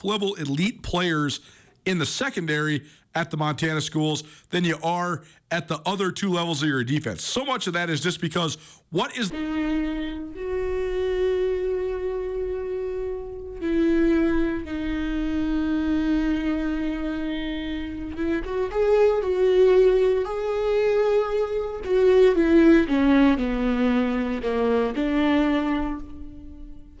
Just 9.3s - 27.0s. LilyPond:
\new Staff \with { instrumentName = "viola" } { \time 4/4 \tempo 4 = 115 dis'2 fis'2~ | fis'1~ | fis'16 e'2 dis'4.~ dis'16~ | dis'1~ |
dis'4 e'8 fis'8 gis'4 fis'4~ | fis'4 gis'2. | fis'4 e'4 cis'4 b4~ | b4 ais4 d'2 | }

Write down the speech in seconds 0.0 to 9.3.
level elite players in the secondary at the Montana schools than you are at the other two levels of your defense. So much of that is just because what is